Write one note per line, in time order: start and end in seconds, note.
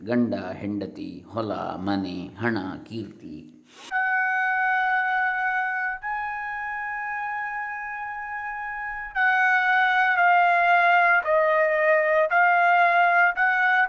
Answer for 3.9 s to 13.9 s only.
3.90 6.01 F#5
6.01 9.14 G#5
9.14 10.16 F#5
10.16 11.22 F5
11.23 12.29 D#5
12.30 13.35 F5
13.35 13.88 F#5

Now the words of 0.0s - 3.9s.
ಗಂಡ, ಹೆಂಡತಿ, ಹೊಲ, ಮನೆ, ಹಣ, ಕೀರ್ತಿ